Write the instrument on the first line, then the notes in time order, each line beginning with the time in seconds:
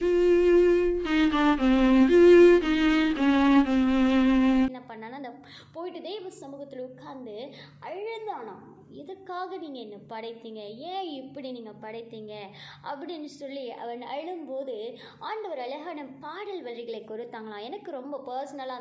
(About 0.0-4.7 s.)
viola
0.01 F4
1.05 D#4
1.32 D4
1.58 C4
2.09 F4
2.61 D#4
3.16 C#4
3.65 C4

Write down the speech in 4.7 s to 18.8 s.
என்ன பண்ணான்னா அந்த போயிட்டு தெய்வ சமூகத்தில் உட்கார்ந்து அழுதானான் எதுக்காக நீங்கள் என்னை படைத்தீங்க? ஏன் இப்படி நீங்கள் படைத்தீங்க? அப்படின்னு சொல்லி அவன் அழும்போது ஆண்டவர் அழகான பாடல் வரிகளை கொடுத்தாங்களாம். எனக்கு ரொம்ப பர்சனலாக